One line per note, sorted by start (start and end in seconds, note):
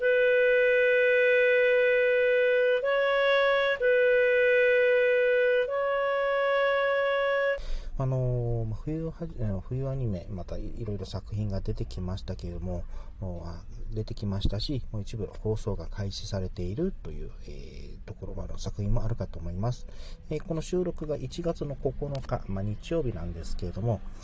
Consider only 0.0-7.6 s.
0.00 2.82 B4
2.82 3.77 C#5
3.80 5.68 B4
5.68 7.58 C#5